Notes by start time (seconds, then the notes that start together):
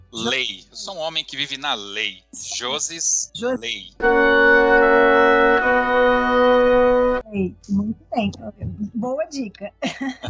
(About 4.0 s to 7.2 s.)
4.00 A#3 C#4 F#4 F#5
4.81 E5
5.60 B3 D#5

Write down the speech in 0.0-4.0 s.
Lei. Eu sou um homem que vive na lei. Josis, Josi Lei.